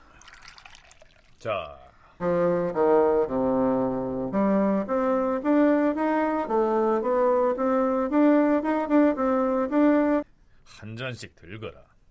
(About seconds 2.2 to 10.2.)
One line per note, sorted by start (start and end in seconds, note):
2.20 2.73 F3
2.74 3.27 D#3
3.27 4.31 C3
4.31 4.85 G3
4.87 5.40 C4
5.43 5.95 D4
5.95 6.48 D#4
6.48 7.01 A3
7.01 7.55 B3
7.56 8.10 C4
8.10 8.63 D4
8.63 8.88 D#4
8.88 9.15 D4
9.15 9.69 C4
9.69 10.23 D4